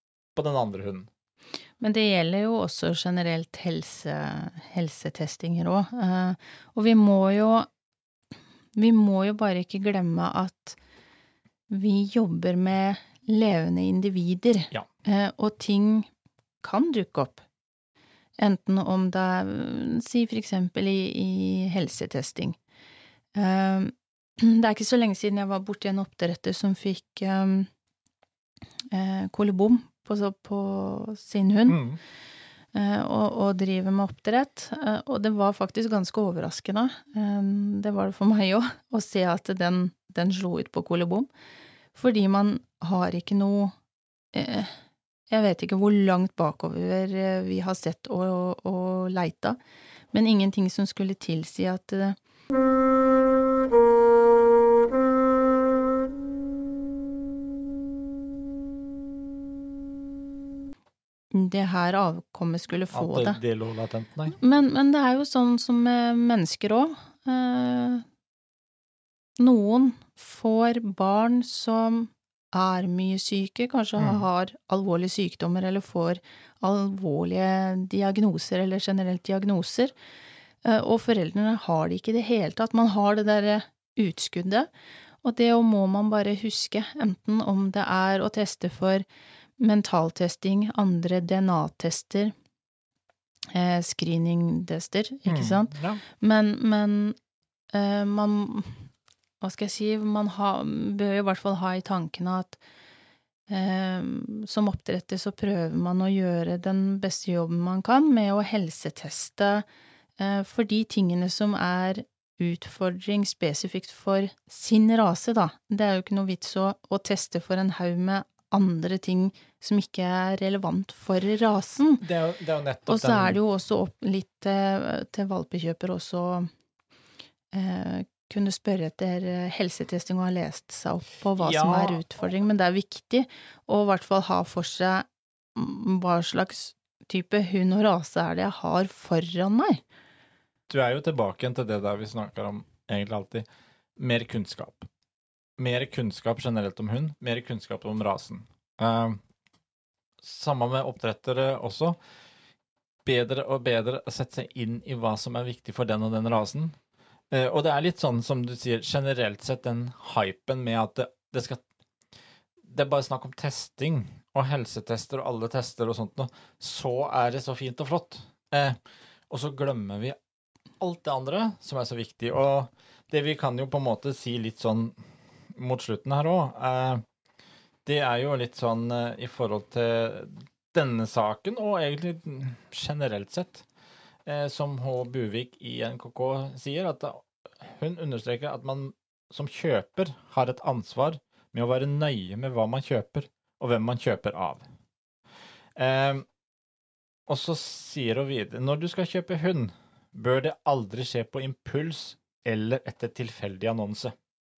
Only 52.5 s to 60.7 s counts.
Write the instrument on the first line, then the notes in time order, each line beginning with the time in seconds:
bassoon
52.50 C4
53.70 A#3
54.90 C4
56.06 C#4